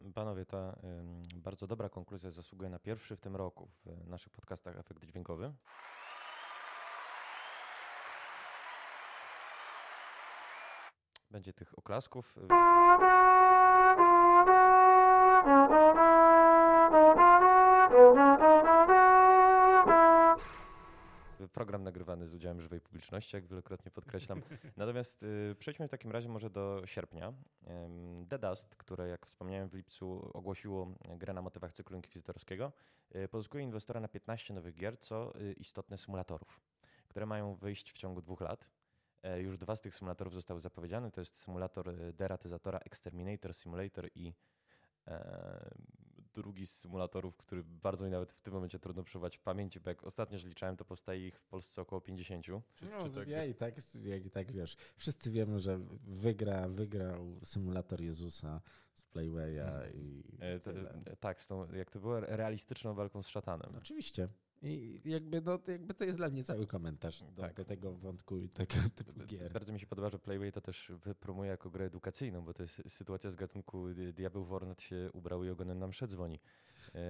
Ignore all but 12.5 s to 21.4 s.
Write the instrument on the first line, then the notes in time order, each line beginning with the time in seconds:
trombone
12.50 F4
13.00 F#4
13.97 F4
14.46 F#4
15.44 C#4
15.70 D#4
15.94 E4
16.91 D#4
17.17 F4
17.41 F#4
17.91 B3
18.14 C#4
18.39 D#4
18.64 E4
18.88 F#4
19.88 E4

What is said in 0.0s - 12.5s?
panowie, ta bardzo dobra konkluzja zasługuje na pierwszy w tym roku w naszych podcastach Efekt Dźwiękowy. Będzie tych oklasków.